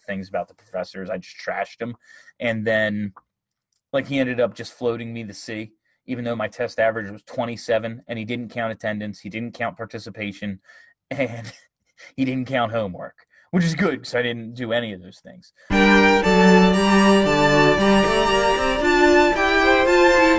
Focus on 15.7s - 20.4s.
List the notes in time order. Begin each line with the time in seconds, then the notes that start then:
15.70 G3 D4 A#4 G5
16.22 F#3 A4 D5 A5
16.73 G3 G4 A#5
17.25 D3 A5
17.52 F#4
17.77 G3 G4 A#5
18.06 A3
18.29 A#3
18.56 C4
18.79 D4 F4 A5
19.34 E4 G4 G5
19.63 C5
19.86 F4 A5
20.17 E4